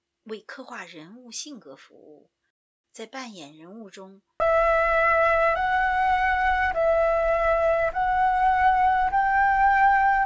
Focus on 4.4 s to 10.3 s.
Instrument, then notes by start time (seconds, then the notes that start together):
flute
4.40 E5
5.55 F#5
6.74 E5
7.92 F#5
9.11 G5